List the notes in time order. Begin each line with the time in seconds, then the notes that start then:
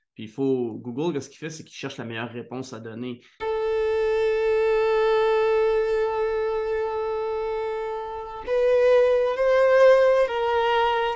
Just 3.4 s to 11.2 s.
3.40 A4
8.47 B4
9.36 C5
10.27 A#4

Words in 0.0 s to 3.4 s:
Puis il faut, Google, ce qu'il fait, c'est qu'il cherche la meilleure réponse à donner